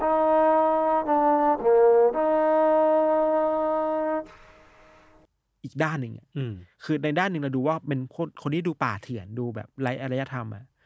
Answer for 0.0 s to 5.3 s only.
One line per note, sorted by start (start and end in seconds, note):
0.00 1.05 D#4
1.05 1.58 D4
1.61 2.13 A#3
2.13 4.26 D#4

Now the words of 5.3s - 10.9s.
อีกด้านหนึ่งอะอืมคือในด้านหนึ่งเราดูว่าเป็นคนคนที่ดูป่าเถื่อนดูแบบไร้อารยธรรมอะ